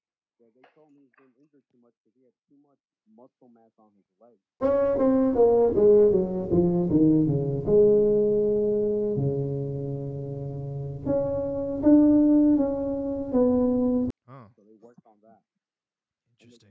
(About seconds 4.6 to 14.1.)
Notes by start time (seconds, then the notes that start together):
4.61 C#4
4.98 C4
5.35 A#3
5.75 G#3
6.11 F#3
6.51 F3
6.90 D#3
7.27 C#3
7.66 G#3
9.16 C#3
11.06 C#4
11.83 D4
12.56 C#4
13.32 B3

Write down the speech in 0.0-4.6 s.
that they told him he's been injured too much because he had too much muscle mass on his legs.